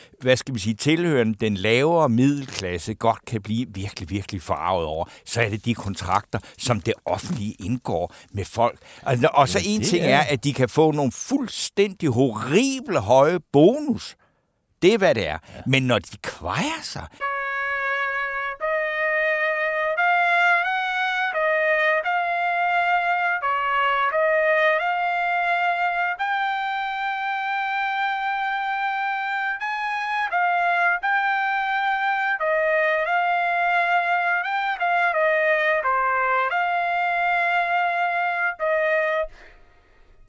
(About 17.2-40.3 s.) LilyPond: \new Staff \with { instrumentName = "trumpet" } { \time 4/4 \tempo 4 = 87 cis''2 dis''2 | f''4 fis''4 dis''4 f''4~ | f''4 cis''4 dis''4 f''4~ | f''4 g''2.~ |
g''2 gis''4 f''4 | g''2 dis''4 f''4~ | f''4 g''8 f''8 dis''4 c''4 | f''2. dis''4 | }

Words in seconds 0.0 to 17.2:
hvad skal vi sige, tilhørende den lavere middelklasse, godt kan blive virkelig, virkelig farvet over, så er det de kontrakter, som det offentlige indgår med folk. Og, og så en det ting er- er, at de kan få nogle fuldstændig horrible høje bonus. Det er, hvad det er. Ja. Men når de kvejer sig,